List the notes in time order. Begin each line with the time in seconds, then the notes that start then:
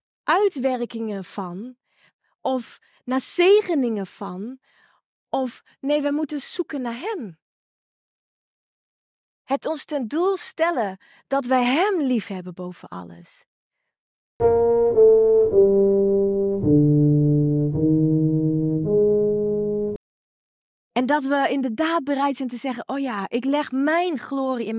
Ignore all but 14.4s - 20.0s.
14.40 A#3
14.94 A3
15.51 G3
16.62 D3
17.73 D#3
18.83 G#3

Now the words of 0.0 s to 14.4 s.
uitwerkingen van, of naar zegeningen van, of nee, we moeten zoeken naar hem. Het ons ten doel stellen dat wij Hem lief hebben boven alles.